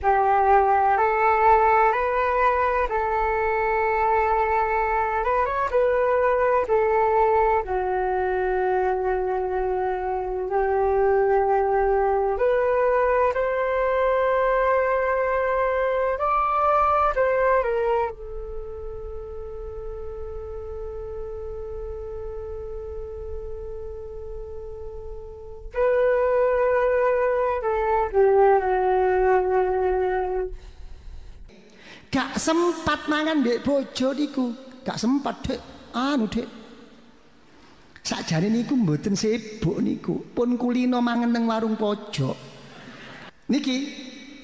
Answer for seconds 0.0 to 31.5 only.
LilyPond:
\new Staff \with { instrumentName = "flute" } { \time 4/4 \tempo 4 = 63 g'4 a'4 b'4 a'4~ | a'4. b'16 cis''16 b'4 a'4 | fis'2. g'4~ | g'4 b'4 c''2~ |
c''4 d''4 c''8 ais'8 a'4~ | a'1~ | a'2. b'4~ | b'4 a'8 g'8 fis'2 | }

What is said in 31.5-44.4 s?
gak sempat mangan ndek bojo niku gak sempat dek anu Dik. Sakjane niku mboten sibuk niku, pun kulino mangan teng warung pojok. Niki.